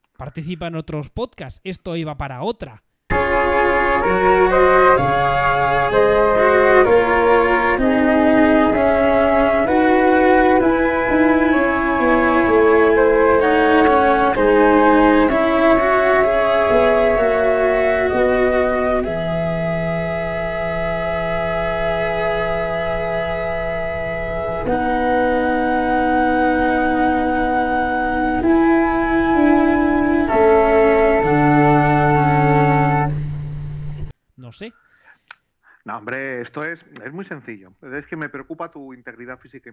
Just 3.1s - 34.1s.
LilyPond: <<
  \new Staff \with { instrumentName = "flute" } { \time 4/4 \tempo 4 = 64 cis''4. dis''8 f''4 dis''4 | cis''4 dis''4 e''4 fis''4 | gis''2. fis''4 | gis''4 e''2. |
dis''4 e''2.~ | e''2. fis''4~ | fis''2. gis''4~ | gis''4 e''4 fis''2 | }
  \new Staff \with { instrumentName = "flute" } { \time 4/4 gis'4 ais'8 c''8 cis''4 c''4 | ais'4 gis'2 b'4~ | b'4 cis''4. c''8 cis''4 | c''4 cis''2. |
b'1~ | b'1~ | b'1~ | b'4 a'2. | }
  \new Staff \with { instrumentName = "cello" } { \time 4/4 f'4 fis'4 gis'4. fis'8 | f'4 dis'4 cis'4 fis'4 | e'2. dis'8 cis'8 | dis'4 e'8 fis'8 gis'4 fis'4~ |
fis'4 gis'2.~ | gis'2. dis'4~ | dis'2. e'4~ | e'4 cis'4 d'4 cis'4 | }
  \new Staff \with { instrumentName = "tuba" } { \time 4/4 cis'4 fis4 cis4 gis4 | ais4 c'4 cis'4 dis'4 | e'8 dis'8 cis'8 b8 a2 | gis4 cis'4. b8 ais4 |
b4 e2.~ | e2. b4~ | b2. e'4 | d'4 a4 d2 | }
>>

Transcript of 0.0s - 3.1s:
participa en otros podcasts, esto iba para otra,